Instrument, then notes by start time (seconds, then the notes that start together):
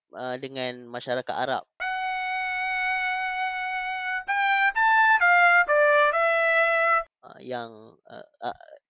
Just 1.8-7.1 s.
trumpet
1.80 F#5
4.27 G5
4.74 A5
5.20 F5
5.67 D5
6.12 E5